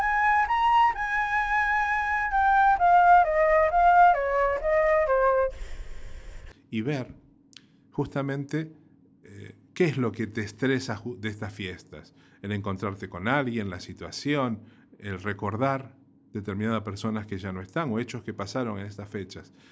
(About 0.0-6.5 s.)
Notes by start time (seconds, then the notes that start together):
0.00 G#5
0.47 A#5
0.95 G#5
2.31 G5
2.78 F5
3.24 D#5
3.70 F5
4.13 C#5
4.61 D#5
5.06 C5